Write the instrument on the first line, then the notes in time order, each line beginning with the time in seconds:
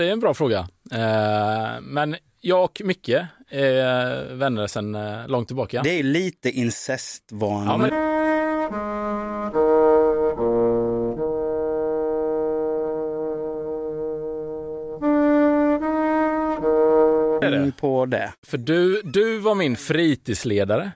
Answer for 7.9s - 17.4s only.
bassoon
7.90 D#4
8.70 G#3
9.52 D#3
10.36 A#2
11.15 D#3
15.00 D4
15.79 D#4
16.59 D#3